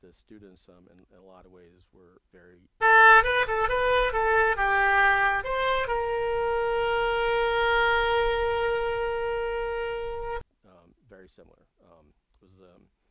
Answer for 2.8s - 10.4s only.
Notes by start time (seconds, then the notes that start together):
2.80 A4
3.23 B4
3.47 A4
3.68 B4
4.12 A4
4.56 G4
5.44 C5
5.87 A#4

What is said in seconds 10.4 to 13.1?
um, very similar. Um, it was um,